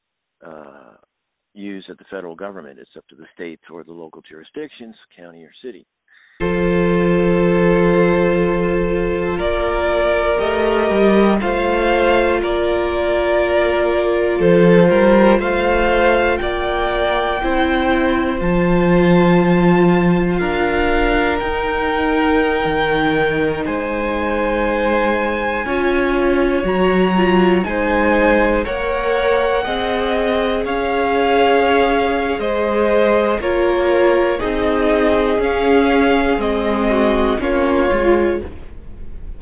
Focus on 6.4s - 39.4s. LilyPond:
<<
  \new Staff \with { instrumentName = "violin" } { \time 4/4 \tempo 4 = 60 c''2. d''4 | dis''4 f''4 d''2 | c''4 f''4 g''2 | a''2 f''4 g''4~ |
g''4~ g''16 gis''2~ gis''8.~ | gis''16 ais''4 gis''4 fis''4.~ fis''16~ | fis''16 f''4.~ f''16 dis''4 cis''4 | dis''4 f''4 dis''4 cis''4 | }
  \new Staff \with { instrumentName = "violin" } { \time 4/4 a'2. ais'4~ | ais'4 c''4 ais'2 | a'8 ais'8 c''4 d''4 c''4~ | c''2 ais'2~ |
ais'4~ ais'16 c''2 cis''8.~ | cis''4~ cis''16 c''4 cis''4 dis''8.~ | dis''16 cis''4.~ cis''16 c''4 ais'4 | gis'2~ gis'8 fis'8 f'4 | }
  \new Staff \with { instrumentName = "viola" } { \time 4/4 f'1 | g'4 f'2.~ | f'2. e'4 | f'2. dis'4~ |
dis'2.~ dis'16 f'8.~ | f'16 fis'8 f'8 dis'4 ais'4 gis'8.~ | gis'2. f'4 | dis'4 cis'4 c'4 cis'8 f'8 | }
  \new Staff \with { instrumentName = "cello" } { \time 4/4 f2. ais4 | a8 g8 a4 ais2 | f8 g8 a4 ais4 c'4 | f2 d'4 dis'4~ |
dis'16 dis4 gis2 cis'8.~ | cis'16 fis4 gis4 ais4 c'8.~ | c'16 cis'4.~ cis'16 gis4 ais4 | c'4 cis'4 gis4 ais8 gis8 | }
>>